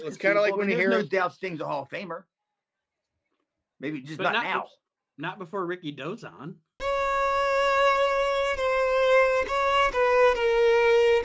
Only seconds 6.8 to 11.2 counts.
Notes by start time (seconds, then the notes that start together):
6.80 C#5
8.56 C5
9.47 C#5
9.92 B4
10.35 A#4